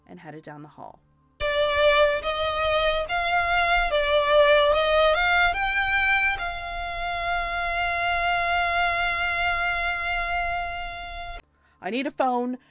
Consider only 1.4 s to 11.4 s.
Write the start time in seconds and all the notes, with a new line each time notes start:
1.40 D5
2.22 D#5
3.08 F5
3.90 D5
4.72 D#5
5.14 F5
5.53 G5
6.38 F5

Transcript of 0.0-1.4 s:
and headed down the hall.